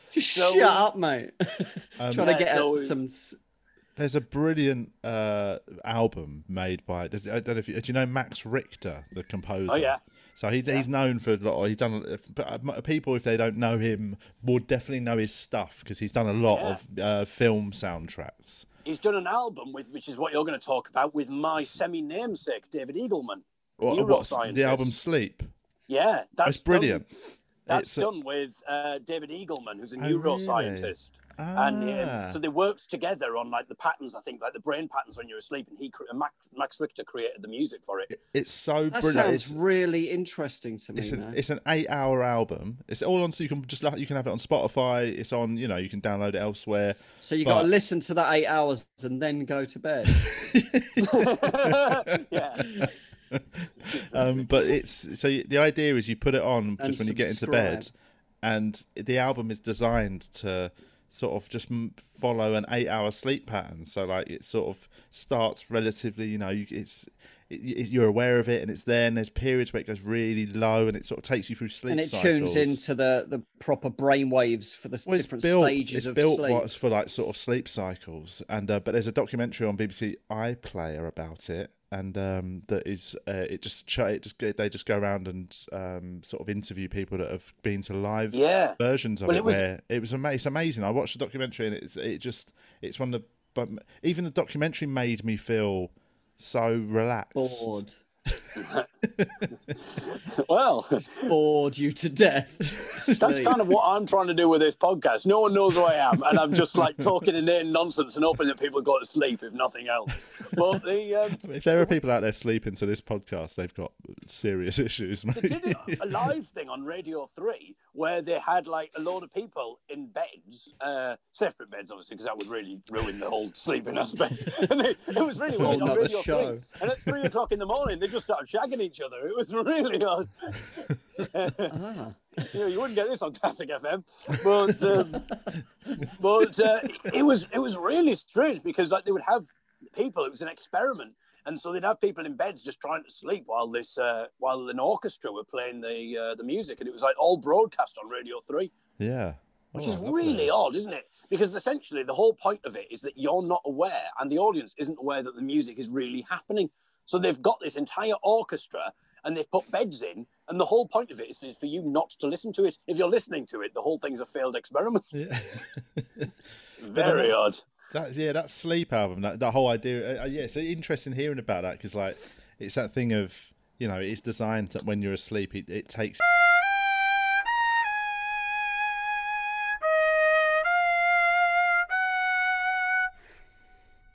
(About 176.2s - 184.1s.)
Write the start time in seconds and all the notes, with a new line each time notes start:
176.20 F5
176.61 G5
177.45 A#5
177.84 G#5
179.81 D#5
180.64 F5
181.89 F#5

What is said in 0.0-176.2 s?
Just So- shut up, mate. Um, Trying Yeah, to get so- at some. There's a brilliant uh, album made by. There's, I don't know if you, do you know Max Richter, the composer. Oh, yeah. So he's he's known for a lot. He's done. But uh, people, if they don't know him, will definitely know his stuff because he's done a lot Yeah. of uh, film soundtracks. He's done an album with, which is what you're going to talk about, with my semi namesake, David Eagleman. What, what's the album Sleep? Yeah, that's It's brilliant. Done, that's It's a- done with uh, David Eagleman, who's a Oh, really? Neuroscientist. And Ah. um, so they worked together on like the patterns, I think, like the brain patterns when you're asleep. And he, cre- Max, Max Richter, created the music for it. It's so That brilliant. sounds It's, really interesting to me, it's an it's an eight hour album. It's all on. So you can just like you can have it on Spotify. It's on. You know you can download it elsewhere. So you got to listen to that eight hours and then go to bed. yeah. um, but it's so y- the idea is you put it on just when you get into bed, and the album is designed to sort of just follow an eight-hour sleep pattern. So like it sort of starts relatively, you know, it's it, you're aware of it and it's there. And there's periods where it goes really low and it sort of takes you through sleep and it cycles. tunes into the the proper brain waves for the Well, different built, stages it's of built sleep. For, for like sort of sleep cycles, and uh, but there's a documentary on BBC iPlayer about it, and um, that is uh, it just ch- it just they just go around and um, sort of interview people that have been to live Yeah. versions of Well, it, it was- where it was ama- it's amazing. I watched the documentary and it's it just it's one of the but even the documentary made me feel so relaxed. bored, Well, bored you to death. that's kind of what I'm trying to do with this podcast. No one knows who I am, and I'm just like talking inane nonsense and hoping that people go to sleep, if nothing else. But the um, If there are people out there sleeping to this podcast, they've got serious issues. they did a live thing on Radio 3 where they had like a load of people in beds, uh, separate beds, obviously, because that would really ruin the whole sleeping aspect. and they, it was really weird on Radio show. 3. And at three o'clock in the morning, they just started shagging each other. It was really odd. Ah. you know, you wouldn't get this on Classic FM, but um, but uh, it was it was really strange because like they would have people. It was an experiment, and so they'd have people in beds just trying to sleep while this uh, while an orchestra were playing the uh, the music, and it was like all broadcast on Radio Three, yeah. which Oh, is really odd, isn't it? Because essentially the whole point of it is that you're not aware, and the audience isn't aware that the music is really happening. So they've got this entire orchestra and they've put beds in, and the whole point of it is, is for you not to listen to it. If you're listening to it, the whole thing's a failed experiment. Yeah. Very that's- odd. That yeah, that sleep album, that that whole idea. Uh, uh, yeah, it's interesting hearing about that because like it's that thing of you know it's designed that when you're asleep, it, it takes